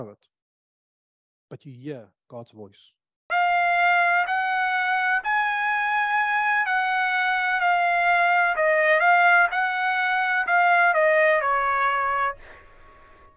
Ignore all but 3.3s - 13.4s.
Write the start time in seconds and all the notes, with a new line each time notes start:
3.30 F5
4.27 F#5
5.24 G#5
6.65 F#5
7.60 F5
8.56 D#5
9.00 F5
9.51 F#5
10.46 F5
10.94 D#5
11.41 C#5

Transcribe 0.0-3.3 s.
of it. But you hear God's voice.